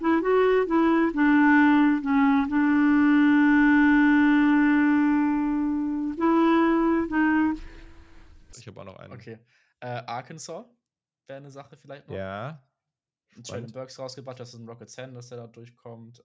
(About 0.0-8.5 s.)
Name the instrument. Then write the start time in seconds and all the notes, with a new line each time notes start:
clarinet
0.00 E4
0.21 F#4
0.66 E4
1.13 D4
2.01 C#4
2.48 D4
6.17 E4
7.07 D#4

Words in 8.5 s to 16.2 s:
Ich habe auch noch einen. Okay. Äh, Arkansas. wäre eine Sache vielleicht noch. Ja. Jalen Burks rausgebracht, das ist ein Rocket Sand, der da durchkommt.